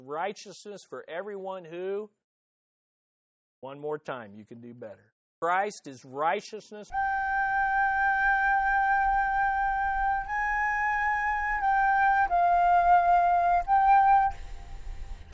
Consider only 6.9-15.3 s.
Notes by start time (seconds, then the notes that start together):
6.90 G5
10.26 G#5
11.60 G5
12.28 F5
13.66 G5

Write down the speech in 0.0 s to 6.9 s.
righteousness for everyone who, one more time, you can do better. Christ is righteousness